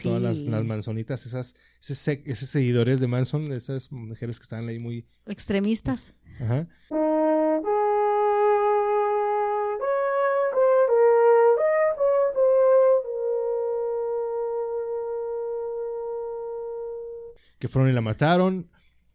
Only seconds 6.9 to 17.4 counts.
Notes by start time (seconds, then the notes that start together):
6.91 D#4
7.63 G#4
9.80 C#5
10.53 C5
10.88 A#4
11.57 D#5
11.96 C#5
12.34 C5
13.04 A#4